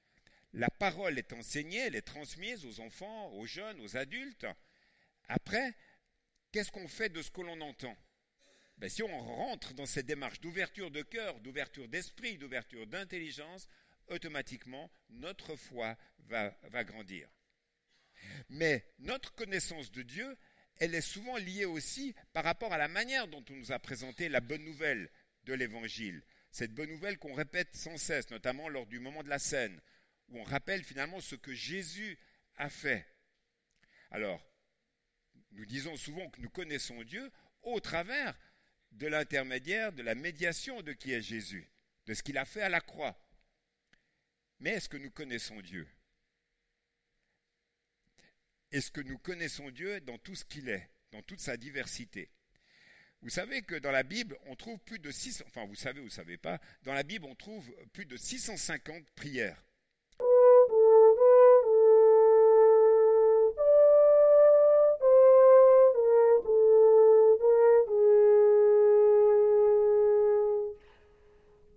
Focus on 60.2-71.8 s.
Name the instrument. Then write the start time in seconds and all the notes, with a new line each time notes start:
horn
60.20 B4
60.68 A4
61.16 B4
61.62 A4
63.57 D5
65.00 C5
65.94 A#4
66.44 A4
67.40 A#4
67.87 G#4